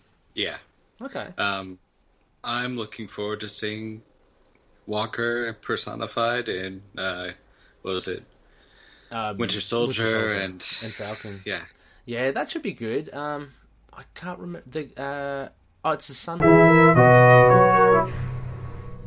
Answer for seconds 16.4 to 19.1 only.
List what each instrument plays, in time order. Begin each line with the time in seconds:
16.40 tuba E3, trombone E4, horn G#4, trumpet E5
16.67 horn A#4
16.95 tuba B2, trombone F#4, horn B4, trumpet D#5
17.49 tuba F#3, trumpet C#5
17.75 horn A#4
17.91 trombone E4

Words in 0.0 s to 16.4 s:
Yeah. Okay. Um, I'm looking forward to seeing Walker personified in uh, what was it? Um, Winter Soldier and- and Falcon. Yeah, Yeah, that should be good. Um, I can't remember the. Uh, oh, it's the son